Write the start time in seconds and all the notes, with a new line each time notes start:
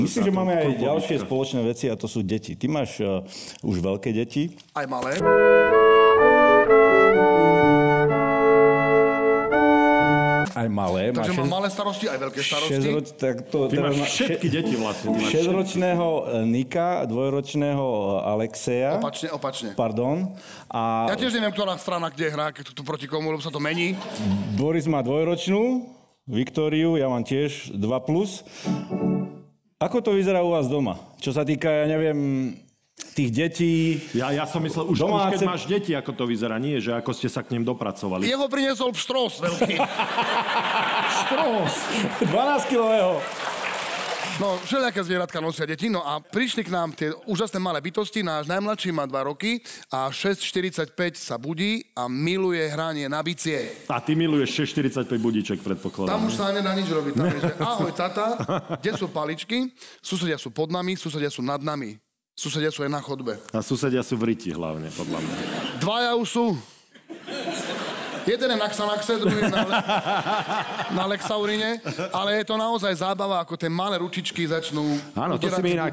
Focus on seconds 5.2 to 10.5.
5.20 G#3 E4 B4
5.67 A3 A4 C#5
6.18 B3 D4 D5
6.44 G#4
6.65 A3 C#4 A4 E5
6.89 G3
7.12 F#3 D4 F#5
7.34 E3
7.62 D3
8.07 A3 C#4 E5
9.49 D4 F#5
10.00 D3